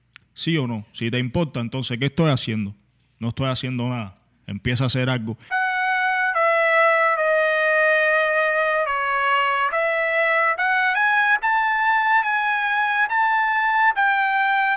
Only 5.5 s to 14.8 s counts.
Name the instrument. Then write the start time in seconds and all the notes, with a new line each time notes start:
trumpet
5.50 F#5
6.34 E5
7.17 D#5
8.86 C#5
9.71 E5
10.57 F#5
10.95 G#5
11.42 A5
12.23 G#5
13.09 A5
13.95 G5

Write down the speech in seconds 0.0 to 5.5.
¿Sí o no? Si te importa, entonces, ¿qué estoy haciendo? No estoy haciendo nada. Empieza a hacer algo.